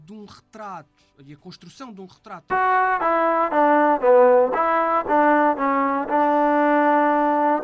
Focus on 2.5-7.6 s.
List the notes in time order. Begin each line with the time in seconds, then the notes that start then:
2.50 F#4
3.00 E4
3.51 D4
4.00 B3
4.54 E4
5.08 D4
5.57 C#4
6.09 D4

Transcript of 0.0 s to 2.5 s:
de um retrato e a construção de um retrato